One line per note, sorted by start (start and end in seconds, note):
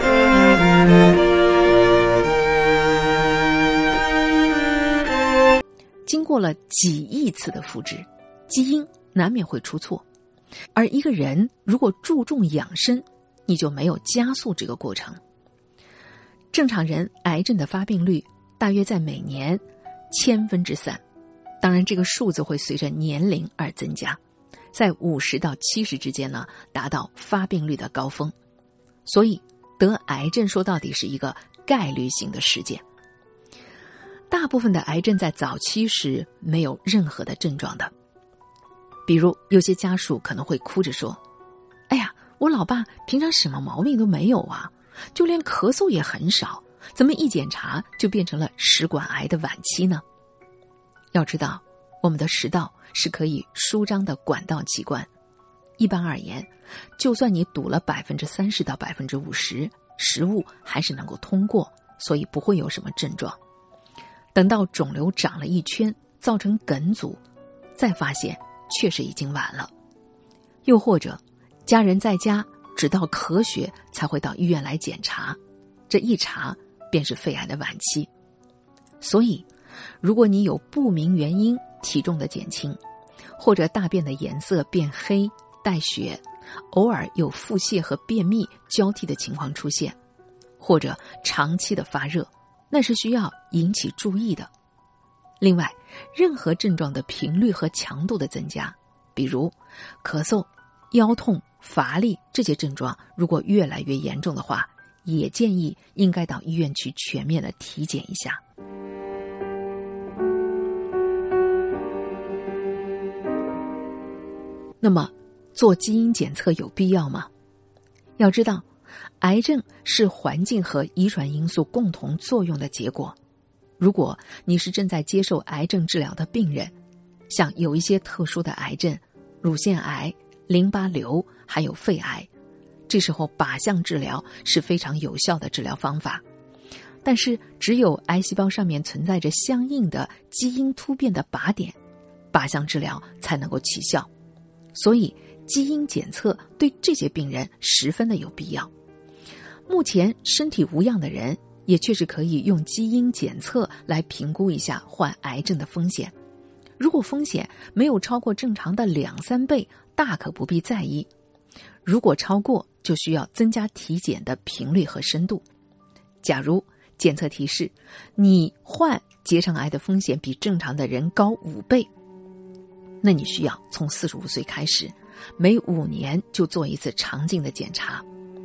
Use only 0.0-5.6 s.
0.00 0.32 A3
0.00 0.57 C4
0.00 0.57 C5
0.00 0.84 F5
0.32 0.57 G3
0.57 1.13 F3
0.57 2.27 F4
0.57 0.86 A#4
0.86 1.12 A4
0.86 1.15 D#5
1.12 1.68 A#3
1.12 5.05 A#4
1.12 2.23 D5
1.68 2.23 A#2
2.23 3.91 D#3
2.23 5.61 D#4
2.23 5.04 G5
3.95 4.50 D#4
4.50 5.06 D4
5.05 5.61 C4
5.05 5.61 C5
5.05 5.61 A5